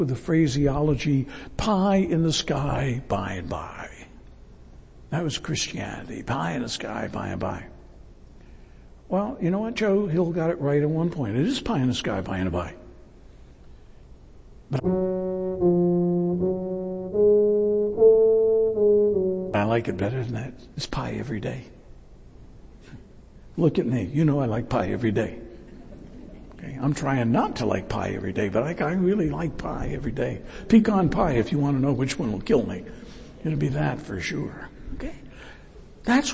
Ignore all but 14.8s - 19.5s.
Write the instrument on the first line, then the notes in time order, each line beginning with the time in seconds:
tuba
14.83 F#3
15.59 F3
16.40 F#3
17.12 G#3
17.96 A3
18.74 G#3
19.12 F#3